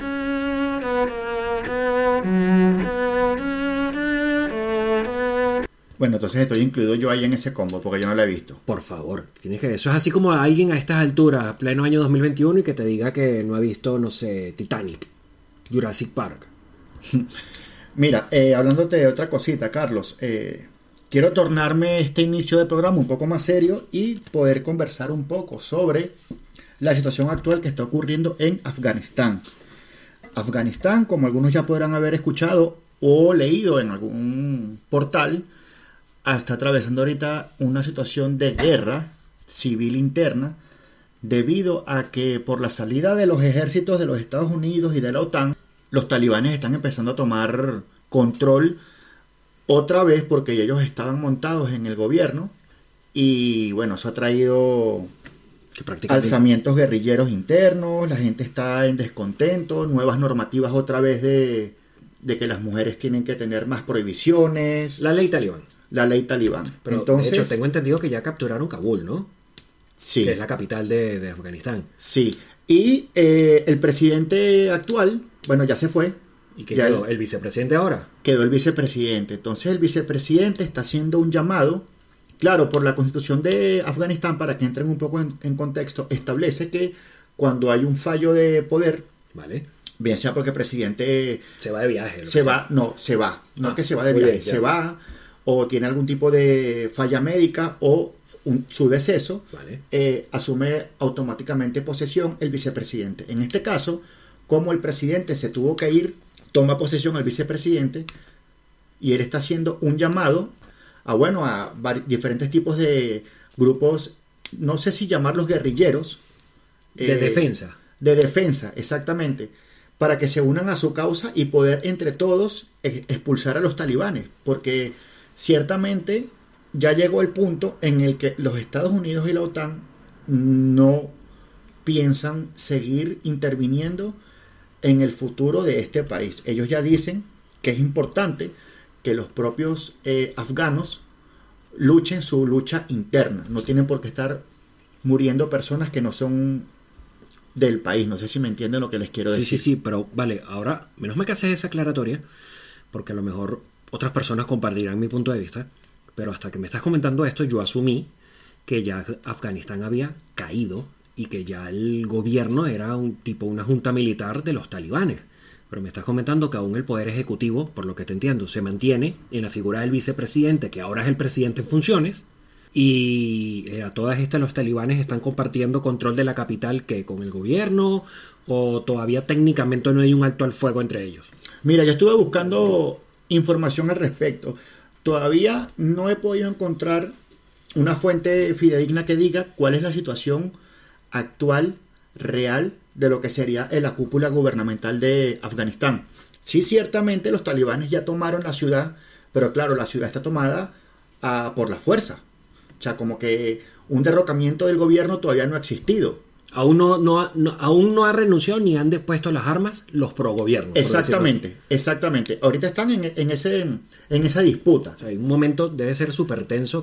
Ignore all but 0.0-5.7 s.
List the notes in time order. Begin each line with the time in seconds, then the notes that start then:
0.00 C#4
0.82 B3
1.08 A#3
1.66 B3
2.22 F#3
2.84 B3
3.38 C#4
3.93 D4
4.49 A3
5.05 B3